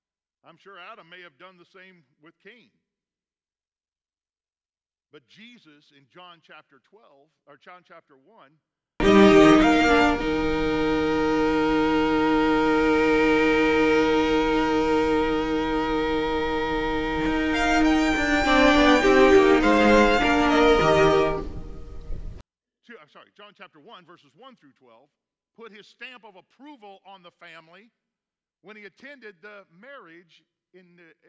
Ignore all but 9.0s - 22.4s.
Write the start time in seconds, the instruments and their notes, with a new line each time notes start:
9.00 cello G3, viola D#4, violin G4 D#5
9.31 cello D#3
9.61 cello A#3, violin A#4 F5
9.88 viola D4
10.18 cello D#3, viola D#4, violin G5
17.25 cello D#4
17.53 violin F5
17.84 violin G5
18.16 cello D4
18.44 cello C4, viola D4, violin D5
18.75 cello B3
18.99 cello C4, viola D#4, violin G4
19.34 cello A#3
19.60 cello G#3, violin C5 F5
20.18 cello A#3, viola D4, violin A#4
20.49 violin D#5
20.78 cello D#3, viola G4